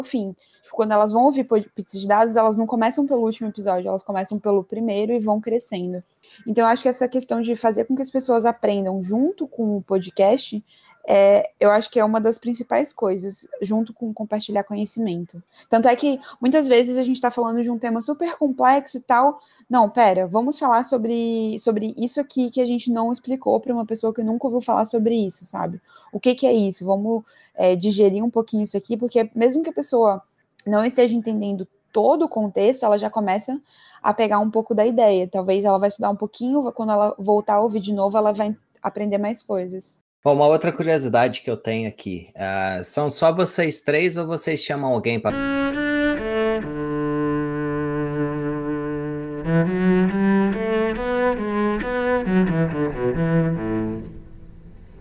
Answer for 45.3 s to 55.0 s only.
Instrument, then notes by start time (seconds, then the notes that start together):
cello
45.30 C#4
45.74 D4
46.18 A3
46.63 D3
49.44 E3
49.65 F#3
50.09 G3
50.53 A3
50.96 B3
51.37 G#3
51.82 B3
52.25 F#3
52.49 E3
52.71 D3
52.94 B2
53.14 E3
53.56 A2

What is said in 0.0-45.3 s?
fim. Tipo, quando elas vão ouvir pizza de dados, elas não começam pelo último episódio, elas começam pelo primeiro e vão crescendo. Então, eu acho que essa questão de fazer com que as pessoas aprendam junto com o podcast é, eu acho que é uma das principais coisas, junto com compartilhar conhecimento. Tanto é que muitas vezes a gente está falando de um tema super complexo e tal. Não, pera, vamos falar sobre, sobre isso aqui que a gente não explicou para uma pessoa que nunca ouviu falar sobre isso, sabe? O que, que é isso? Vamos é, digerir um pouquinho isso aqui, porque mesmo que a pessoa não esteja entendendo todo o contexto, ela já começa a pegar um pouco da ideia. Talvez ela vai estudar um pouquinho, quando ela voltar a ouvir de novo, ela vai aprender mais coisas. Bom, uma outra curiosidade que eu tenho aqui, uh, são só vocês três ou vocês chamam alguém para